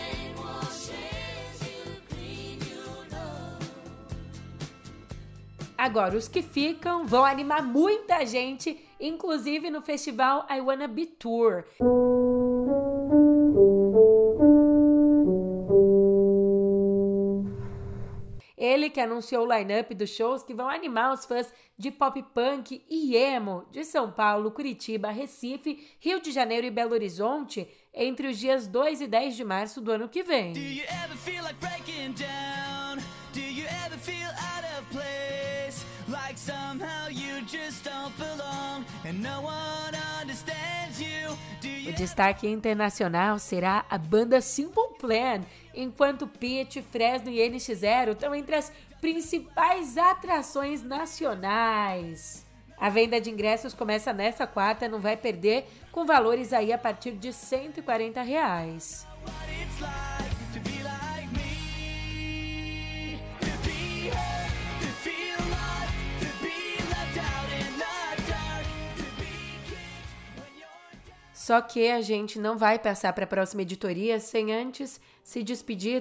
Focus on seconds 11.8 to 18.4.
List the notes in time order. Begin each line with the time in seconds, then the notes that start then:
11.80 B3
12.66 C#4
13.09 D4
13.55 G3
13.92 A3
14.39 D4
15.24 F#3
15.68 G3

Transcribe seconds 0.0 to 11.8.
Agora, os que ficam vão animar muita gente, inclusive no festival I Wanna Be Tour.